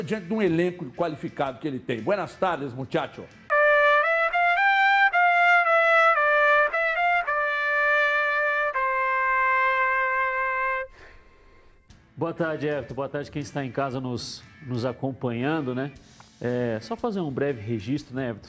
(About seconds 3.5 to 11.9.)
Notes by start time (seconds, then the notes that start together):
3.50 D5
4.03 E5
4.32 F5
4.56 G5
5.12 F5
5.65 E5
6.14 D5
6.72 E5
6.95 F5
7.26 D5
8.74 C5